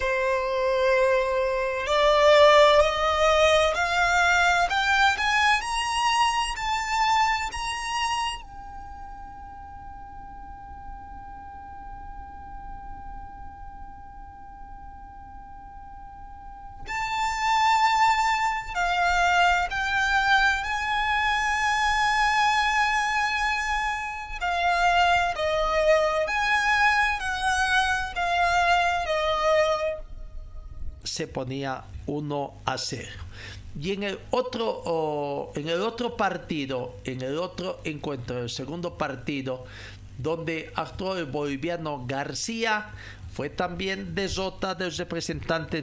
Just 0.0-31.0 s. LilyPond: \new Staff \with { instrumentName = "violin" } { \time 4/4 \tempo 4 = 64 c''2 d''4 dis''4 | f''4 g''8 gis''8 ais''4 a''4 | ais''4 g''2.~ | g''1~ |
g''2 a''2 | f''4 g''4 gis''2~ | gis''2 f''4 dis''4 | gis''4 fis''4 f''4 dis''4 | }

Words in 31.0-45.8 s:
se ponía 1 a 0. Y en el otro, en el otro partido, en el otro encuentro, el segundo partido, donde actuó el boliviano García, fue también desota del representante